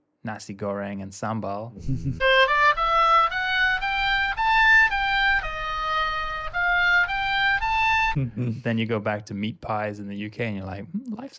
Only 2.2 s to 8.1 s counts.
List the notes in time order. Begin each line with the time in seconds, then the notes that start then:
2.20 C5
2.47 D5
2.76 E5
3.30 F#5
3.81 G5
4.36 A5
4.90 G5
5.42 D#5
6.53 F5
7.07 G5
7.60 A5